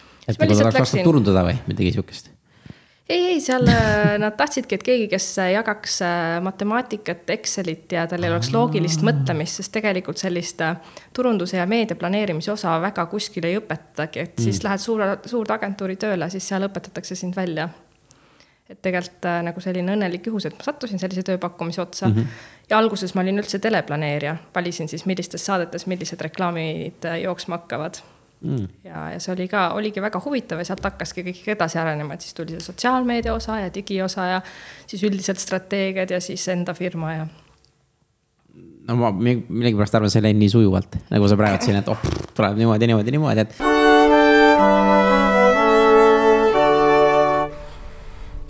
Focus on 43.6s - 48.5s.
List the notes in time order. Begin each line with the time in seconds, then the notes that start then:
43.60 D4 F#4 A4 F#5
44.08 D4 G5
44.57 G3 B4 E5
45.08 C#4
45.30 B3
45.52 A3 C#4 A4
46.51 D3 F#4 D5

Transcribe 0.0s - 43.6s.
et nagu tahaks läksin... turundada või midagi sihukest? ei, ei, seal äh, nad tahtsidki, et keegi, kes jagaks äh, matemaatikat, Excelit ja tal ei oleks loogilist mõtlemist, sest tegelikult sellist äh, turunduse ja meedia planeerimise osa väga kuskil ei õpetatagi, et siis mm. lähed suure, suurde agentuuri tööle, siis seal õpetatakse sind välja et tegelikult äh, nagu selline õnnelik juhus, et ma sattusin sellise tööpakkumise otsa mm. -hmm. ja alguses ma olin üldse teleplaneerija, valisin siis, millistes saadetes millised reklaamid äh, jooksma hakkavad mm.. ja, ja see oli ka, oligi väga huvitav ja sealt hakkaski kõik edasi arenema, et siis tuli see sotsiaalmeedia osa ja digiosa ja siis üldiselt strateegiad ja siis enda firma ja no ma millegipärast arvan, see läinud nii sujuvalt, nagu sa praegu siin, et oh, tuleb niimoodi, niimoodi, niimoodi, et.